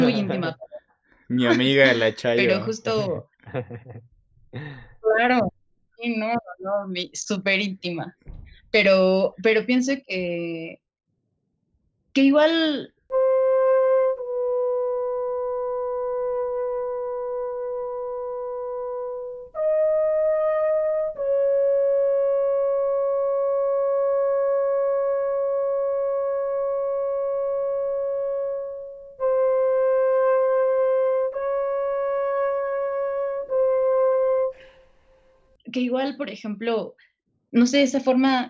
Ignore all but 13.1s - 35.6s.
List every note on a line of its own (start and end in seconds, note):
13.10 14.17 C5
14.17 19.52 B4
19.54 21.15 D#5
21.16 29.19 C#5
29.19 31.32 C5
31.32 33.47 C#5
33.49 34.56 C5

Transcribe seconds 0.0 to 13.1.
muy íntima. Mi amiga la Chayo. Pero justo... Claro, sí, no, no, súper íntima. Pero, pero pienso que, que igual,